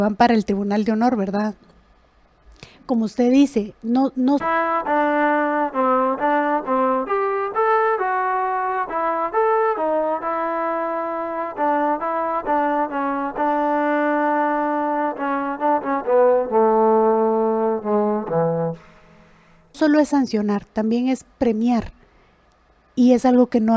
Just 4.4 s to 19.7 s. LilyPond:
\new Staff \with { instrumentName = "trombone" } { \time 4/4 \tempo 4 = 134 e'4 d'2 c'4 | d'4 c'4 g'4 a'4 | fis'2 e'4 a'4 | dis'4 e'2. |
d'4 e'4 d'4 cis'4 | d'1 | cis'4 d'8 cis'8 b4 a4~ | a2 gis4 e4 | }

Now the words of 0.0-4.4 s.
van para el Tribunal de Honor, ¿verdad? Como usted dice, no, no